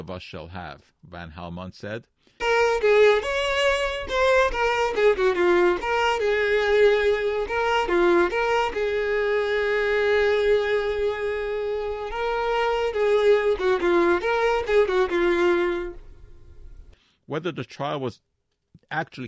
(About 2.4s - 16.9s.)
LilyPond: \new Staff \with { instrumentName = "violin" } { \time 4/4 \tempo 4 = 142 ais'4 gis'4 cis''2 | c''4 ais'4 gis'8 fis'8 f'4 | ais'4 gis'2. | ais'4 f'4 ais'4 gis'4~ |
gis'1~ | gis'2. ais'4~ | ais'4 gis'4. fis'8 f'4 | ais'4 gis'8 fis'8 f'2 | }